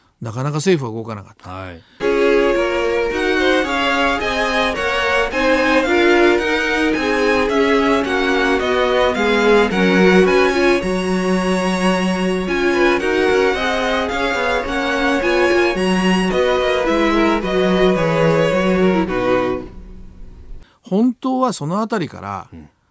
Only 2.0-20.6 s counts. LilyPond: <<
  \new Staff \with { instrumentName = "violin" } { \time 4/4 \tempo 4 = 109 cis''2 fis''4 f''4 | gis''4 fis''4 gis''4 f''4 | fis''4 gis''4 e''4 fis''4 | dis''4 f''4 fis''4 gis''4 |
ais''2. gis''4 | fis''2 f''4 fis''4 | gis''4 ais''4 dis''4 e''4 | dis''4 cis''2 b'4 | }
  \new Staff \with { instrumentName = "violin" } { \time 4/4 gis'4 ais'4. c''8 cis''4 | dis''4 cis''4 c''4 ais'4~ | ais'4 gis'2 fis'4~ | fis'4 gis'4 ais'4 b'8 cis''8~ |
cis''2.~ cis''8 b'8 | ais'4 dis''4 cis''2~ | cis''2 b'4. ais'8 | b'2~ b'8 ais'8 fis'4 | }
  \new Staff \with { instrumentName = "viola" } { \time 4/4 f'2 fis'4 gis'4~ | gis'4 ais'4 dis'4 f'4 | dis'2 cis'2 | b2 cis'8 fis'4 f'8 |
fis'2. f'4 | fis'4 gis'2 cis'4 | f'4 fis'2 e'4 | fis'4 gis'4 fis'8. e'16 dis'4 | }
  \new Staff \with { instrumentName = "cello" } { \time 4/4 cis'4 ais4 dis'4 cis'4 | c'4 ais4 c'4 d'4 | dis'4 c'4 cis'4 ais4 | b4 gis4 fis4 cis'4 |
fis2. cis'4 | dis'8 cis'8 c'4 cis'8 b8 ais4 | b8 ais8 fis4 b8 ais8 gis4 | fis4 e4 fis4 b,4 | }
>>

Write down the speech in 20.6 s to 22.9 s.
本当はその辺りから、